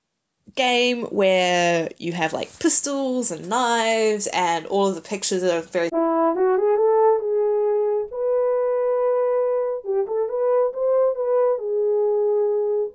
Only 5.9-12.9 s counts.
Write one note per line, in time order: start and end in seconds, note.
5.91 6.35 E4
6.35 6.57 F#4
6.57 6.76 G#4
6.76 7.19 A4
7.19 8.07 G#4
8.11 9.84 B4
9.84 10.06 G4
10.07 10.28 A4
10.28 10.72 B4
10.73 11.15 C5
11.15 11.58 B4
11.58 12.90 G#4